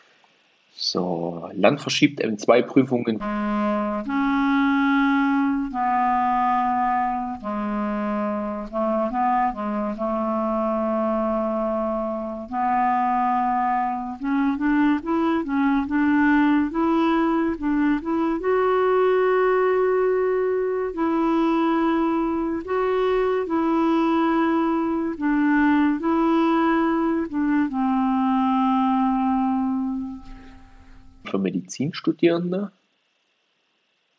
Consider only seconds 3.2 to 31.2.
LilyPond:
\new Staff \with { instrumentName = "clarinet" } { \time 4/4 \tempo 4 = 71 gis4 cis'2 b4~ | b4 gis4. a8 b8 gis8 | a2. b4~ | b4 cis'8 d'8 e'8 cis'8 d'4 |
e'4 d'8 e'8 fis'2~ | fis'4 e'2 fis'4 | e'2 d'4 e'4~ | e'8 d'8 c'2. | }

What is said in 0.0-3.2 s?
So, Land verschiebt M2-Prüfungen